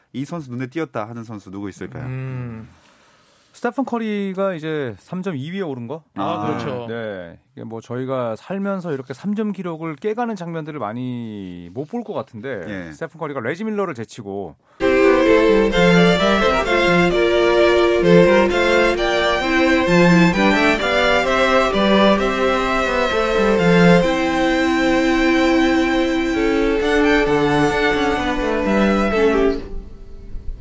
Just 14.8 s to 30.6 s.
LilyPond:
<<
  \new Staff \with { instrumentName = "violin" } { \time 4/4 \tempo 4 = 130 c''2 f''4 e''4 | f''4 d''2 c''4 | f''4 g''2 a''4 | g''4 f''4 e''4 d''4 |
e''2. f''4 | g''1~ | g''2 fis''8 g''8 fis''4~ | fis''2 e''2 | }
  \new Staff \with { instrumentName = "violin" } { \time 4/4 g'4 a'4 c''8 d''4 c''16 ais'16 | c''4 ais'2 a'8 ais'8 | c''4 d''4 c''2 | b'8 e''8 d''4 c''4 b'4 |
c''1~ | c''1~ | c''4 a'2.~ | a'4 b'2 a'8 g'8 | }
  \new Staff \with { instrumentName = "viola" } { \time 4/4 e'2 a'4 ais'8 a'16 g'16 | f'1~ | f'2 e'4 f'8 e'8 | d'4 g'2.~ |
g'2 a'2 | e'1~ | e'2 d'2~ | d'2. cis'4 | }
  \new Staff \with { instrumentName = "cello" } { \time 4/4 c'8 b8 a8 g8 f4 g8 c'8 | a8 f8 ais2 f8 g8 | a4 ais4 c'4 f4 | g8 a8 b4 c'4 g4 |
c'4. b8 a8 g8 f4 | c'1~ | c'4 cis'4 d'4 d4 | d'8 cis'8 b8 a8 g4 a4 | }
>>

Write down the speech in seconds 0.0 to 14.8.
이 선수 눈에 띄었다 하는 선수 누구 있을까요? 음. 스테픈 커리가 이제 3점 2위에 오른 거? 아, 그렇죠. 네. 이게 뭐 저희가 살면서 이렇게 3점 기록을 깨가는 장면들을 많이 못 볼 것 같은데 예. 스테픈 커리가 레지 밀러를 제치고